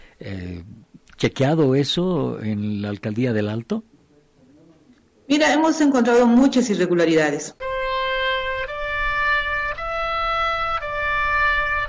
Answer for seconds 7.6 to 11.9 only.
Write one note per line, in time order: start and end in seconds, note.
7.60 8.67 C5
8.67 9.74 D5
9.76 10.80 E5
10.80 11.88 D5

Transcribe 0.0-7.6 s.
eh, chequeado eso en la alcaldía del Alto? Mira, hemos encontrado muchas irregularidades.